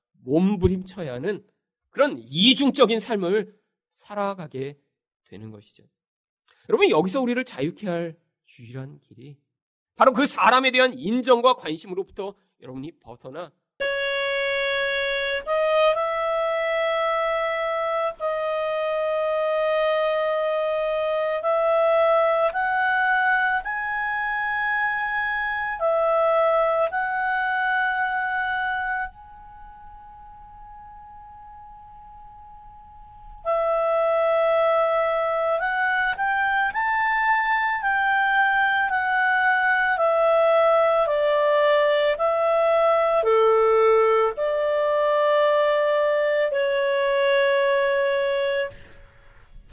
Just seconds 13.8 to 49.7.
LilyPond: \new Staff \with { instrumentName = "clarinet" } { \time 4/4 \tempo 4 = 55 cis''4. dis''8 e''2 | dis''2. e''4 | fis''4 gis''2 e''4 | fis''2 gis''2~ |
gis''2 e''2 | fis''8 g''8 a''4 g''4 fis''4 | e''4 d''4 e''4 a'4 | d''2 cis''2 | }